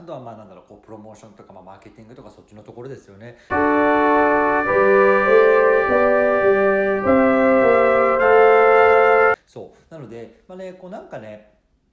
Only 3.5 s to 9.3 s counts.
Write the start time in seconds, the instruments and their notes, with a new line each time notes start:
3.50 tuba D4, trombone F#4, horn A4, trumpet D5
4.66 tuba G3, trombone G4, horn B4
5.25 tuba A3, horn C5
5.88 tuba B3, horn D5
6.42 tuba G3
7.03 tuba C4, horn C5, trumpet E5
7.62 tuba A#3
8.19 tuba A3, trombone A4, trumpet F5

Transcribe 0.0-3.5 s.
あとはまあなんだろうこうプロモーションとかまあマーケティングとかそっちのところですよね。